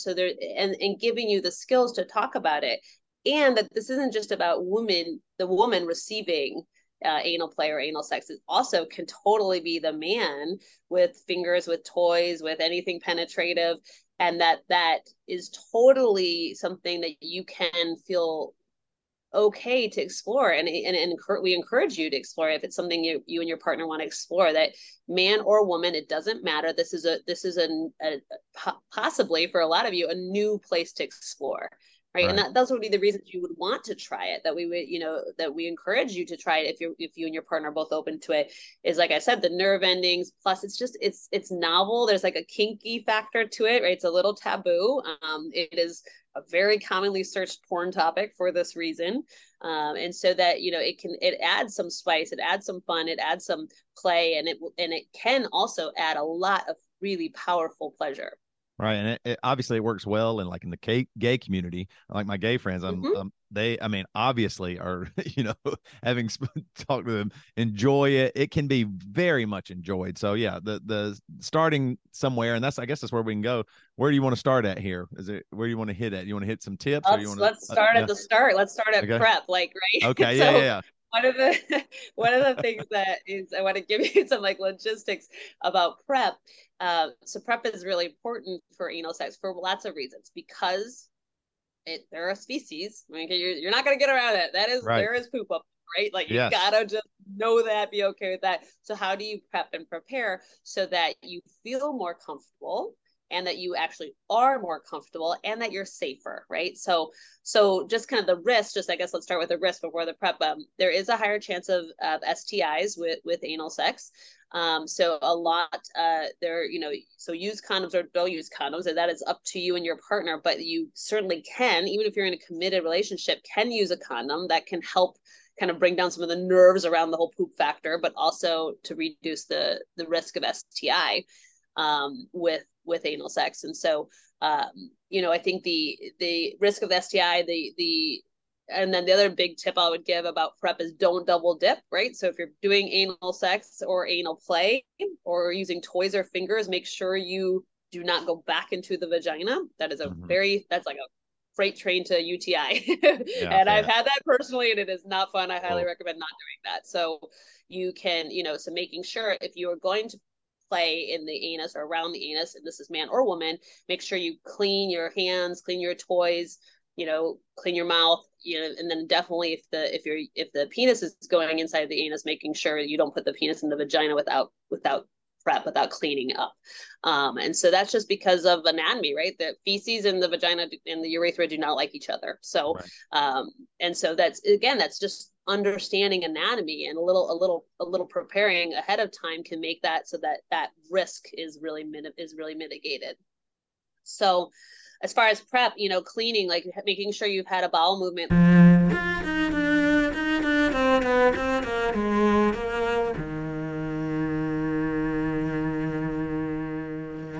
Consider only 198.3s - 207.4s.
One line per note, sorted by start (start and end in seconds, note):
198.30 198.90 F3
198.92 199.23 F4
199.23 199.51 D#4
199.51 200.12 D4
200.13 200.42 D#4
200.42 200.72 D4
200.72 201.02 C4
201.02 201.32 B3
201.35 201.63 C4
201.63 201.93 A#3
201.93 202.53 G#3
202.53 203.14 A#3
203.17 207.40 D#3